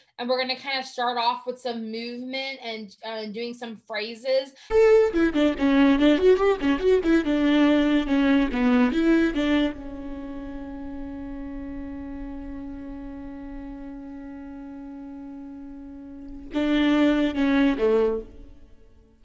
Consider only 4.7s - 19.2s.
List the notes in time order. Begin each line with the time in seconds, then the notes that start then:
4.70 A4
5.13 E4
5.33 D4
5.58 C#4
5.99 D4
6.18 F#4
6.36 G4
6.60 C#4
6.79 F#4
7.03 E4
7.25 D4
8.06 C#4
8.51 B3
8.92 E4
9.34 D4
9.73 C#4
16.54 D4
17.34 C#4
17.78 A3